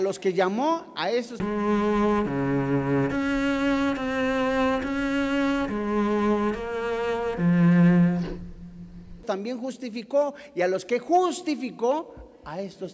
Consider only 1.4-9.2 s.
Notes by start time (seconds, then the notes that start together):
1.40 G#3
2.25 C#3
3.10 C#4
3.96 C4
4.82 C#4
5.68 G#3
6.54 A#3
7.37 F3